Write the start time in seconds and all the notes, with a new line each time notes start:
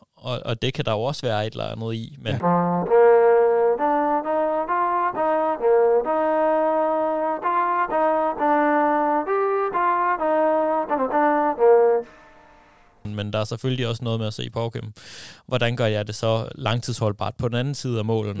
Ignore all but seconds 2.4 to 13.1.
2.40 F3
2.87 A#3
3.78 D4
4.24 D#4
4.67 F4
5.15 D#4
5.59 A#3
6.04 D#4
7.43 F4
7.90 D#4
8.38 D4
9.26 G4
9.73 F4
10.19 D#4
10.89 D4
10.97 C4
11.11 D4
11.57 A#3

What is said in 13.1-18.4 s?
men der er selvfølgelig også noget med at se på, okay, hvordan gør jeg det så langtidsholdbart på den anden side af målene?